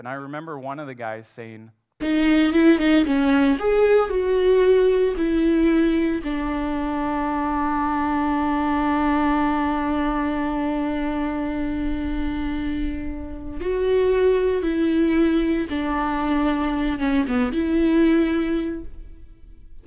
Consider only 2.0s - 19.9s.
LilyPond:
\new Staff \with { instrumentName = "viola" } { \time 4/4 \tempo 4 = 114 dis'4 e'8 dis'8 cis'4 gis'4 | fis'2 e'2 | d'1~ | d'1~ |
d'1~ | d'2 fis'2 | e'2 d'2~ | d'8 cis'8 b8 e'2~ e'8 | }